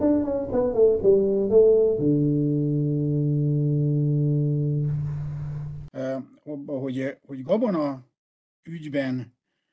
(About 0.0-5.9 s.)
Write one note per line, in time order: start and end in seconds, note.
0.00 0.23 D4
0.23 0.48 C#4
0.52 0.74 B3
0.74 0.99 A3
1.02 1.50 G3
1.50 1.98 A3
1.98 4.86 D3